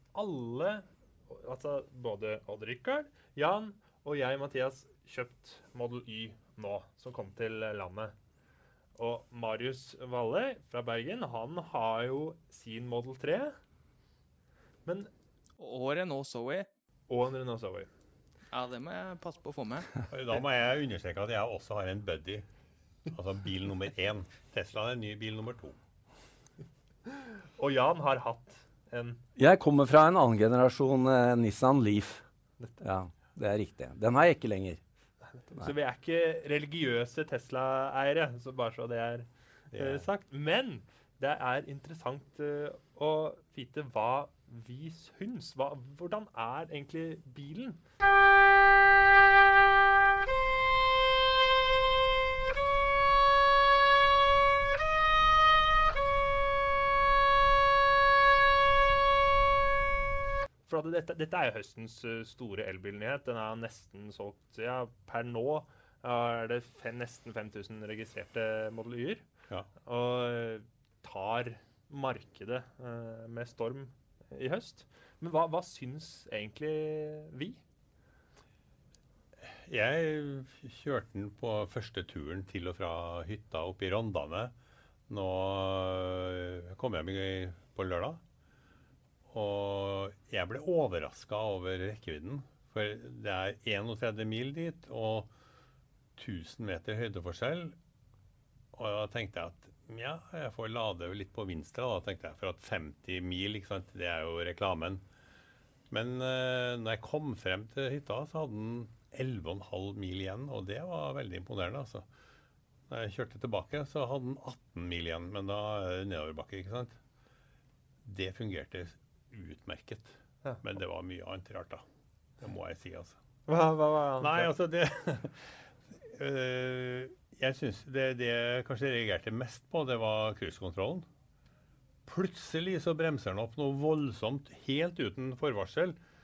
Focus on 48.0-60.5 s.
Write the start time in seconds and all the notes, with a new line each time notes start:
48.00 G4
50.27 C5
52.55 C#5
54.78 D#5
55.95 C#5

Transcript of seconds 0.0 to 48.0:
alle, altså både Odd Rikard, Jan og jeg, Mathias, kjøpt Model Y nå, som kom til landet. Og Marius Valle fra Bergen, han har jo sin Model 3. Men Og Renault Zoe. Og en Renault Zoe. Ja, det må jeg passe på å få med. Da må jeg understreke at jeg også har en buddy. Altså bil nummer én. Tesla er ny bil nummer to. Og Jan har hatt en Jeg kommer fra en annen generasjon eh, Nissan Leaf. Ja, det er riktig. Den har jeg ikke lenger. Så vi er ikke religiøse Tesla-eiere, så bare så det er eh, sagt. Men det er interessant eh, å vite hva vi syns. Hva, hvordan er egentlig bilen?